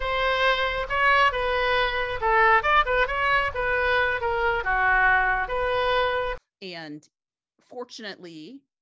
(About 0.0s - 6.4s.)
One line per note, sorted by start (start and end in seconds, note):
0.00 0.87 C5
0.89 1.32 C#5
1.32 2.20 B4
2.21 2.62 A4
2.62 2.85 D5
2.85 3.07 B4
3.07 3.51 C#5
3.54 4.20 B4
4.20 4.64 A#4
4.64 5.47 F#4
5.47 6.36 B4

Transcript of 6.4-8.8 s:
and fortunately,